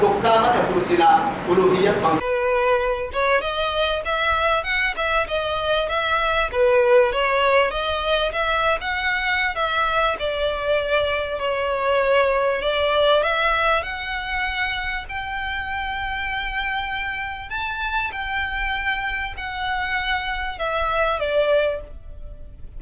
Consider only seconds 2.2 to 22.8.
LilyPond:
\new Staff \with { instrumentName = "violin" } { \time 4/4 \tempo 4 = 98 b'4. cis''8 dis''4 e''4 | fis''8 e''8 dis''4 e''4 b'4 | cis''4 dis''4 e''8. fis''4~ fis''16 | e''4 d''2 cis''4~ |
cis''4 d''4 e''4 fis''4~ | fis''4 g''2.~ | g''4 a''4 g''2 | fis''2 e''4 d''4 | }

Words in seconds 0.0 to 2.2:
دكامة تدرسنا ألوهية من